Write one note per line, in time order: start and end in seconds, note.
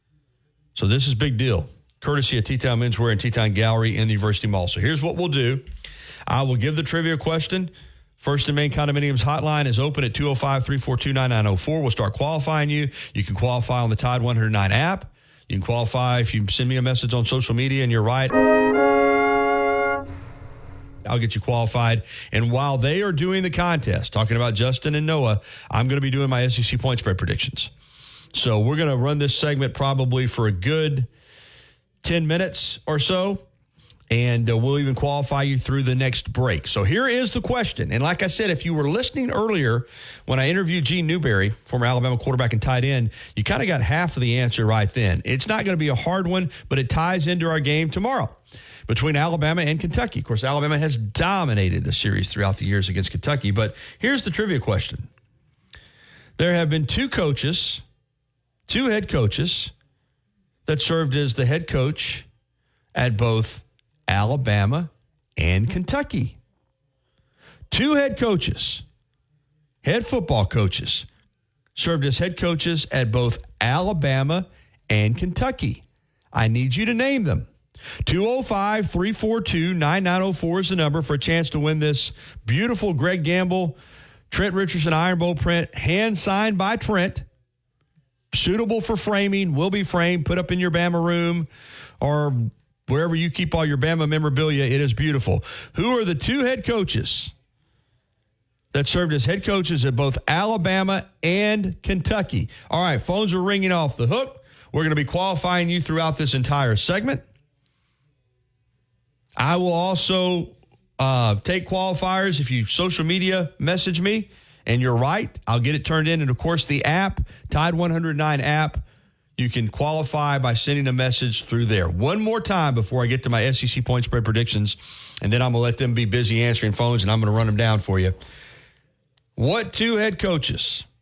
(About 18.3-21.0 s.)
18.30 18.74 C4
18.30 18.75 D#4
18.30 20.03 G#4
18.30 18.73 D#5
18.73 20.03 C#4
18.73 20.05 C#4
18.73 20.02 F5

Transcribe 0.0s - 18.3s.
So this is big deal. Courtesy of T-Town Menswear and T-Town Gallery in the University Mall. So here's what we'll do. I will give the trivia question. First and Main Condominiums hotline is open at 205-342-9904. We'll start qualifying you. You can qualify on the Tide 109 app. You can qualify if you send me a message on social media and you're right,